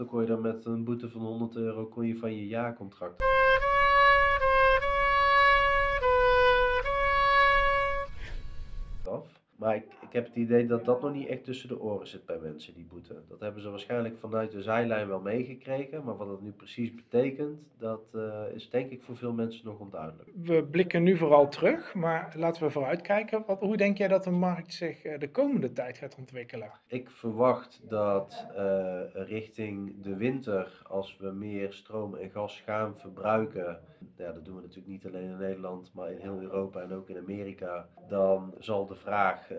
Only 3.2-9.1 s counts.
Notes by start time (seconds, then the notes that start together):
3.20 C5
3.60 C#5
4.40 C5
4.80 C#5
6.01 B4
6.84 C#5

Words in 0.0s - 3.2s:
Dan kon je dan met een boete van 100 euro kon je van je jaarcontract